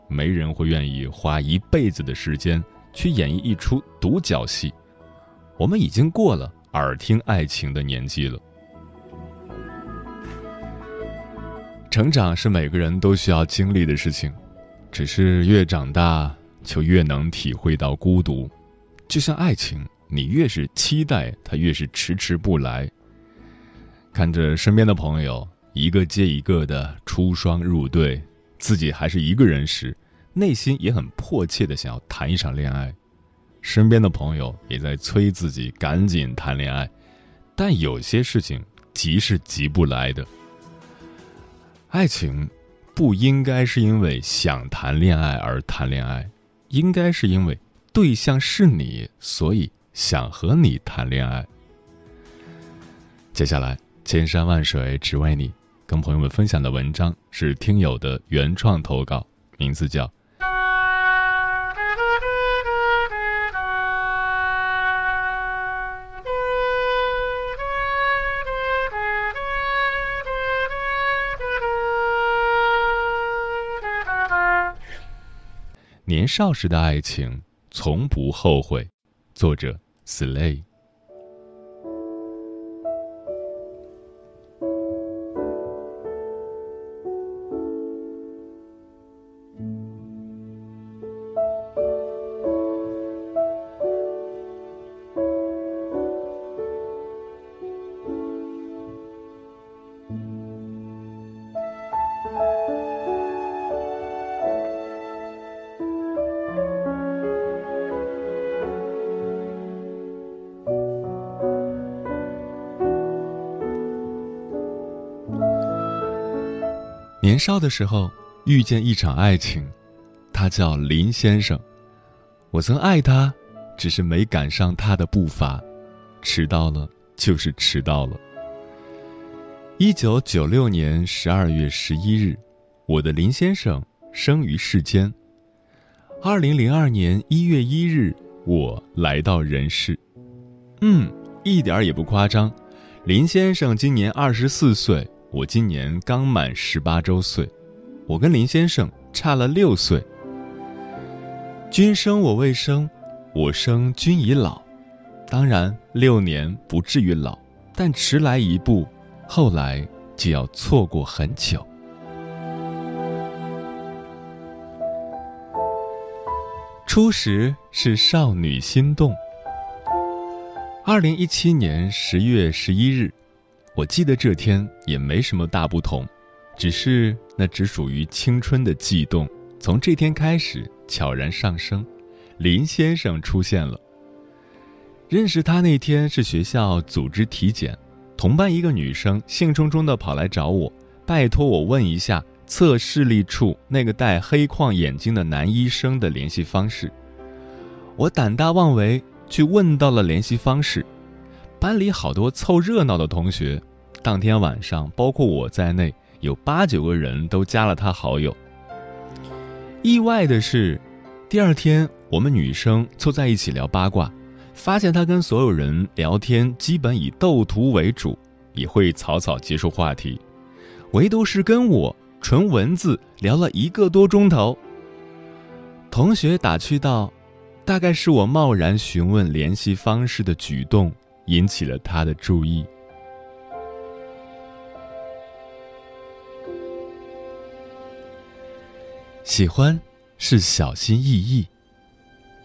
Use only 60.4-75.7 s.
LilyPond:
\new Staff \with { instrumentName = "oboe" } { \time 4/4 \tempo 4 = 134 fis'2. gis'8 ais'8 | b'4 ais'4 gis'4 fis'4~ | fis'1~ | fis'4 b'2. |
cis''2 c''4 gis'4 | cis''2 c''4 cis''4~ | cis''8 b'8 ais'2.~ | ais'2 gis'8 fis'8 f'4 | }